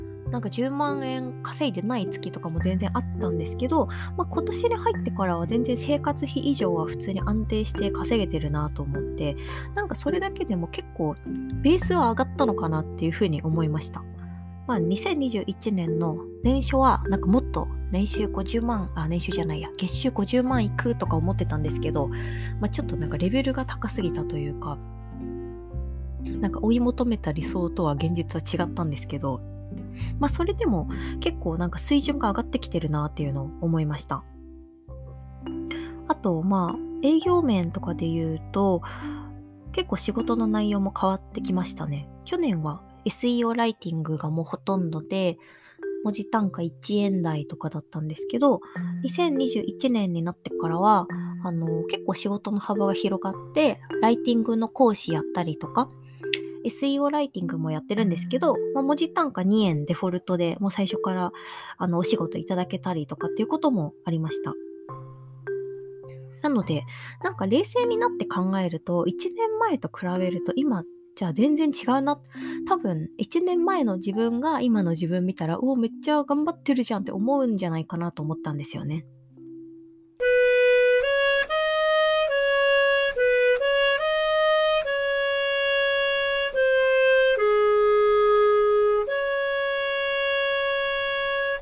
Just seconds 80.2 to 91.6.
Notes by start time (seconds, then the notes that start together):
80.20 B4
81.02 C#5
81.48 D#5
82.29 C#5
83.15 B4
83.60 C#5
83.99 D#5
84.84 C#5
86.53 C5
87.37 G#4
89.07 C#5